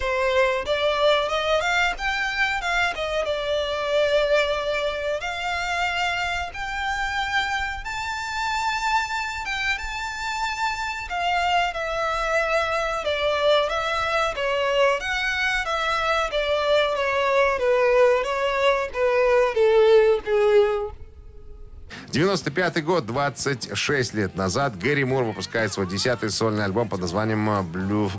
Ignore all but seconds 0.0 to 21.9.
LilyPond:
\new Staff \with { instrumentName = "violin" } { \time 4/4 \tempo 4 = 92 c''4 d''4 dis''8 f''8 g''4 | f''8 dis''8 d''2. | f''2 g''2 | a''2~ a''8 g''8 a''4~ |
a''4 f''4 e''2 | d''4 e''4 cis''4 fis''4 | e''4 d''4 cis''4 b'4 | cis''4 b'4 a'4 gis'4 | }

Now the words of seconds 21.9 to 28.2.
95 год, 26 лет назад, Гэри Мур выпускает свой десятый сольный альбом под названием Blue,